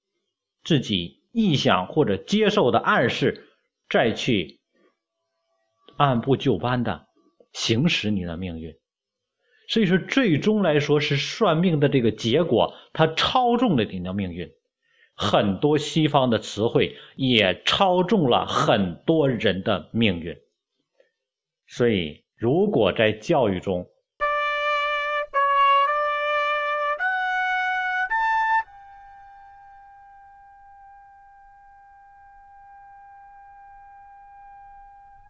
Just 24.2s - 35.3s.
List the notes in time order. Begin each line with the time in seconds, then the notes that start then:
24.20 D5
25.33 C#5
25.87 D5
26.99 F#5
28.09 A5
28.64 G5